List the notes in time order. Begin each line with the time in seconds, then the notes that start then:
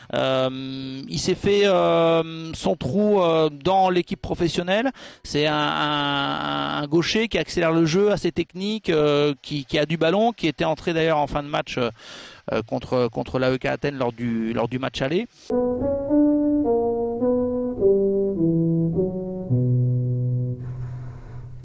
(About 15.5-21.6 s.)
15.50 B3
15.80 C#4
16.08 D4
16.64 A#3
17.20 B3
17.80 G3
18.36 E3
18.95 F#3
19.49 B2